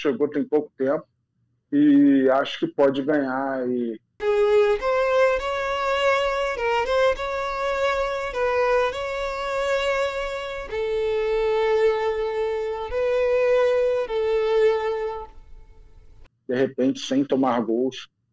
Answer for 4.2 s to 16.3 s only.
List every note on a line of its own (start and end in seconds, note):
4.20 4.79 G#4
4.80 5.39 C5
5.39 6.56 C#5
6.56 6.85 A#4
6.85 7.15 C5
7.16 8.33 C#5
8.33 8.92 B4
8.92 10.68 C#5
10.70 12.90 A4
12.90 14.07 B4
14.07 15.25 A4